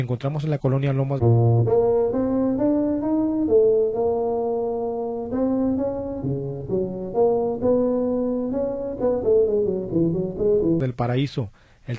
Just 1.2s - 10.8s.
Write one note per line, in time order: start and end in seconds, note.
1.20 1.66 A#2
1.66 2.12 A#3
2.12 2.58 C4
2.58 3.02 D4
3.02 3.48 D#4
3.48 3.93 A3
3.93 5.31 A#3
5.31 5.77 C4
5.77 6.22 C#4
6.22 6.68 C#3
6.69 7.14 F#3
7.14 7.60 A#3
7.61 8.51 B3
8.51 8.97 C#4
9.00 9.23 B3
9.24 9.47 A3
9.47 9.65 G#3
9.65 9.88 F#3
9.91 10.12 E3
10.12 10.35 F#3
10.37 10.60 G#3
10.61 10.80 E3